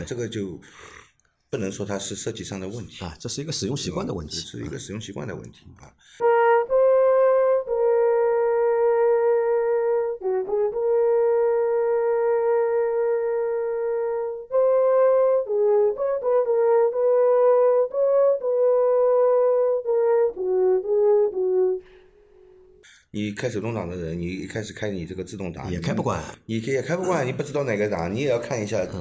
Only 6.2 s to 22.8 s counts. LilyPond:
\new Staff \with { instrumentName = "horn" } { \time 4/4 \tempo 4 = 123 ais'4 c''2 ais'4~ | ais'1~ | ais'16 fis'8 gis'8 ais'2~ ais'8.~ | ais'1~ |
ais'4 c''2 gis'4 | cis''8 b'8 ais'4 b'2 | cis''4 b'2. | ais'4 fis'4 gis'4 fis'4 | }